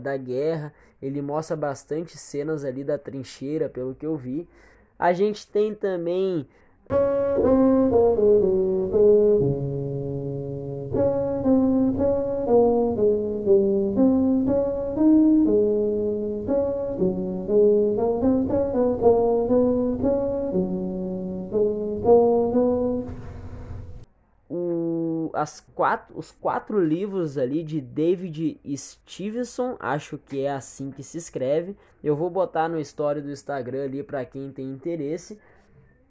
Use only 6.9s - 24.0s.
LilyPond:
\new Staff \with { instrumentName = "tuba" } { \time 4/4 \tempo 4 = 119 cis'4 c'4 ais8 gis8 fis4 | gis4 cis2. | cis'4 c'4 cis'4 ais4 | gis4 g4 c'4 cis'4 |
dis'4 gis2 cis'4 | fis4 gis4 ais8 c'8 cis'8 b8 | ais4 b4 cis'4 fis4~ | fis4 gis4 ais4 b4 | }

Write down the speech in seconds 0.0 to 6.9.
da guerra. Ele mostra bastante cenas ali da trincheira, pelo que eu vi. A gente tem também